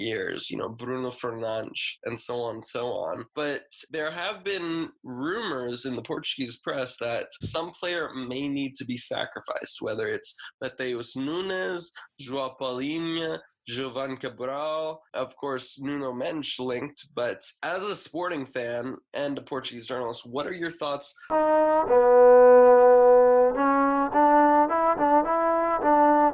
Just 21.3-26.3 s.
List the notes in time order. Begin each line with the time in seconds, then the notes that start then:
21.30 D#4
21.88 B3
23.55 C#4
24.13 D4
24.68 E4
24.97 D4
25.24 E4
25.81 D4